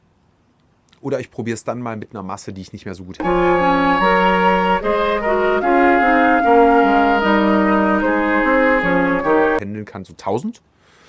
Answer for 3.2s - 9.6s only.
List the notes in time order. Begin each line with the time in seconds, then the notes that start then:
3.20 F3 F4 C#5 G#5
3.59 C#4
3.99 F#3 A#4 A#5
4.80 G#3 G#4 C5 D#5
5.21 F#4 A#4
5.60 C#4 F4 G#4 F5
6.00 C4 D#4
6.41 A#3 C#4 A#4
6.83 G#3
7.20 G3 D#4 D#5
8.01 G#3 G#4 C5
8.43 C4
8.81 F3 C#4 C#5
9.23 D#3 D#4 G4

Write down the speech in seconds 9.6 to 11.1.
handeln kann, so 1000.